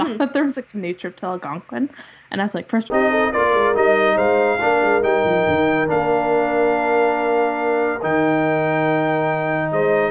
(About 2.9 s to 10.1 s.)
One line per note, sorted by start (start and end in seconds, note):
2.90 3.33 C4
2.90 3.33 D#4
2.90 3.10 G4
2.90 3.32 D#5
3.10 3.31 A4
3.32 3.54 A#3
3.32 3.74 F4
3.32 4.15 A#4
3.32 3.74 D5
3.54 3.75 G#3
3.74 4.17 G3
3.74 4.59 D#4
3.74 4.17 D#5
4.15 4.59 G#3
4.15 4.58 C5
4.15 5.02 F5
4.60 4.81 A#3
4.60 5.02 D4
4.60 9.72 A#4
4.81 5.02 G#3
5.02 5.24 G3
5.02 5.87 D#4
5.02 5.88 G5
5.24 5.45 F3
5.47 5.90 D#3
5.87 8.02 A#3
5.87 7.99 D4
5.87 8.02 F5
8.02 9.72 D#3
8.02 10.11 D#4
8.02 9.72 G5
9.72 10.11 G#3
9.72 10.11 C5
9.72 10.11 D#5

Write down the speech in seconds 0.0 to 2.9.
Mhm. that there was a canoe trip to Algonquin, and I was like, first